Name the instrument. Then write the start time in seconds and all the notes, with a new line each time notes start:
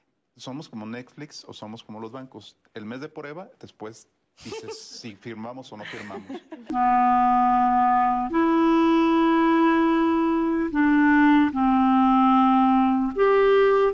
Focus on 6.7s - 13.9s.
clarinet
6.70 B3
8.30 E4
10.71 D4
11.52 C4
13.15 G4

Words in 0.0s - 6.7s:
somos como Netflix o somos como los bancos. El mes de prueba, después dices si firmamos o no firmamos.